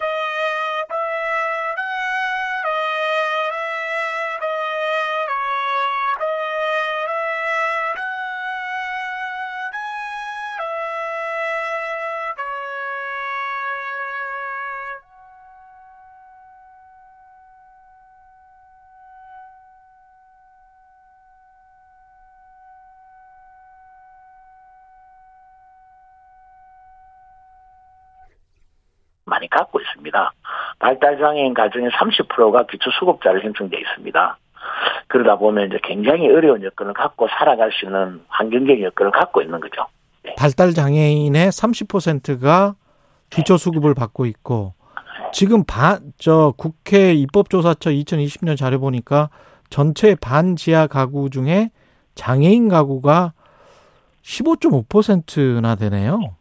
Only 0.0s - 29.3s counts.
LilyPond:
\new Staff \with { instrumentName = "trumpet" } { \time 4/4 \tempo 4 = 68 dis''4 e''4 fis''4 dis''4 | e''4 dis''4 cis''4 dis''4 | e''4 fis''2 gis''4 | e''2 cis''2~ |
cis''4 fis''2.~ | fis''1~ | fis''1~ | fis''1 | }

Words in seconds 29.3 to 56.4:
많이 갖고 있습니다. 발달장애인 가정의 30%가 기초수급자로 형성돼 있습니다. 그러다 보면 이제 굉장히 어려운 여건을 갖고 살아갈 수 있는 환경적인 여건을 갖고 있는 거죠. 발달 장애인의 30%가 기초 수급을 받고 있고 지금 반저 국회 입법조사처 2020년 자료 보니까 전체 반 지하 가구 중에 장애인 가구가 15.5%나 되네요.